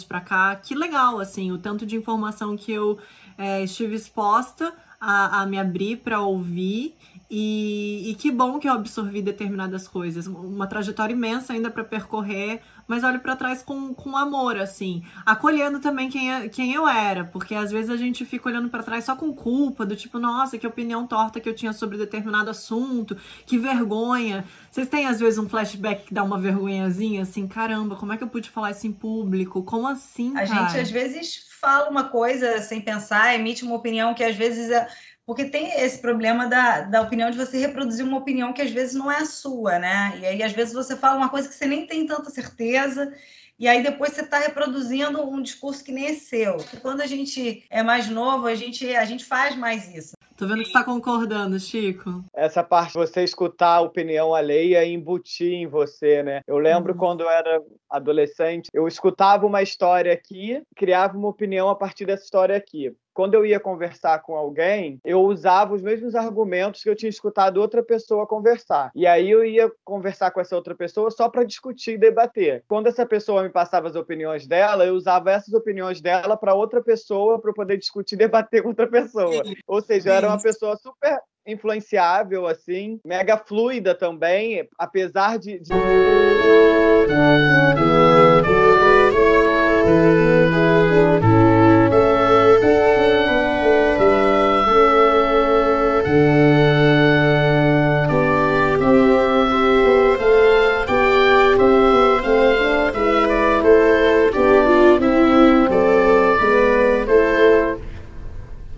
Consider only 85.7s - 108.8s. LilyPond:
<<
  \new Staff \with { instrumentName = "oboe" } { \time 4/4 \tempo 4 = 87 cis''2 fis''4 e''4 | d''4 cis''4 b'2 | a'4 e''4 fis''2 | e''2. fis''4~ |
fis''2 d''4 e''4~ | e''4 f''4 g''4 e''4 | f''4 e''8 d''8 c''4 d''4 | e''4 d''2 c''4 | }
  \new Staff \with { instrumentName = "viola" } { \time 4/4 a'2. gis'4 | a'8 b'8 cis''8 a'4. gis'4 | e'4 a'2 b'4~ | b'4 a'2.~ |
a'2 g'2 | c''2 d''4 c''4~ | c''4 b'4 a'4 g'8 f'8 | e'4 a'4 b'4 a'4 | }
  \new Staff \with { instrumentName = "horn" } { \time 4/4 fis'4 e'4 d'8 cis'8 b4 | fis'4 e'4. b8 e'8 d'8 | cis'2 d'2~ | d'4 cis'2 d'4~ |
d'2. c'4 | g'4 a'4 g'2 | c'8 d'8 e'2 d'4 | c'2 b4 e'4 | }
  \new Staff \with { instrumentName = "tuba" } { \time 4/4 fis8 gis8 a4 d4 e4 | fis8 gis8 a4 e2 | a,4 a4 d'8 cis'8 b8 a8 | g4 a2 d4~ |
d2 b4 c'4~ | c'8 b8 a4 b4 c'8 b8 | a4 gis4 a4 b4 | c'4 fis4 gis4 a4 | }
>>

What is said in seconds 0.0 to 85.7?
para cá, que legal, assim, o tanto de informação que eu é, estive exposta a, a me abrir para ouvir e, e, que bom que eu absorvi determinadas coisas. Uma trajetória imensa ainda para percorrer, mas olho para trás com, com amor, assim. Acolhendo também quem, é, quem eu era, porque às vezes a gente fica olhando para trás só com culpa, do tipo, nossa, que opinião torta que eu tinha sobre determinado assunto, que vergonha. Vocês têm às vezes um flashback que dá uma vergonhazinha, assim, caramba, como é que eu pude falar isso em público? Como assim? A gente às vezes fala uma coisa sem pensar, emite uma opinião que às vezes é porque tem esse problema da, da opinião de você reproduzir uma opinião que às vezes não é a sua, né? E aí, às vezes, você fala uma coisa que você nem tem tanta certeza, e aí depois você está reproduzindo um discurso que nem é seu. Quando a gente é mais novo, a gente, a gente faz mais isso. Tô vendo que você tá concordando, Chico. Essa parte de você escutar a opinião alheia e embutir em você, né? Eu lembro uhum. quando eu era adolescente, eu escutava uma história aqui, criava uma opinião a partir dessa história aqui. Quando eu ia conversar com alguém, eu usava os mesmos argumentos que eu tinha escutado outra pessoa conversar. E aí eu ia conversar com essa outra pessoa só para discutir e debater. Quando essa pessoa me passava as opiniões dela, eu usava essas opiniões dela para outra pessoa para poder discutir e debater com outra pessoa. Ou seja, eu era uma pessoa super influenciável, assim, mega fluida também, apesar de, de